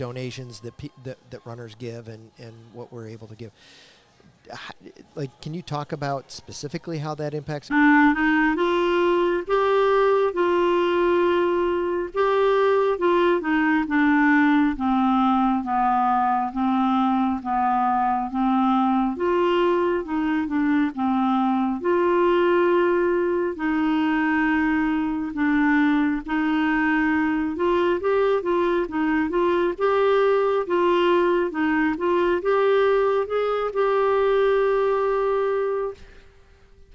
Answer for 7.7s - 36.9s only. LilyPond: \new Staff \with { instrumentName = "clarinet" } { \time 4/4 \tempo 4 = 68 d'8 dis'8 f'4 g'4 f'4~ | f'4 g'4 f'8 dis'8 d'4 | c'4 b4 c'4 b4 | c'4 f'4 dis'8 d'8 c'4 |
f'2 dis'2 | d'4 dis'4. f'8 g'8 f'8 | dis'8 f'8 g'4 f'4 dis'8 f'8 | g'4 gis'8 g'2~ g'8 | }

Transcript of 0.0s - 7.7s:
donations that, pe- that that runners give and and what we're able to give. Like, can you talk about specifically how that impacts?